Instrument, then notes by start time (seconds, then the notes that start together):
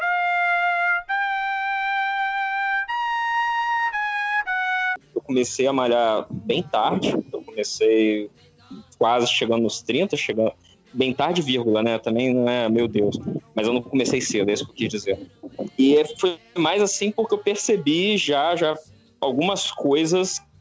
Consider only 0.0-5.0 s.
trumpet
0.00 F5
1.08 G5
2.87 A#5
3.92 G#5
4.45 F#5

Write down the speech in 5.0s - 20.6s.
eu comecei a malhar bem tarde, eu comecei quase chegando nos 30, chegando bem tarde, vírgula, né? Também não é, meu Deus. Mas eu não comecei cedo, é isso que eu quis dizer. E foi mais assim porque eu percebi já, já algumas coisas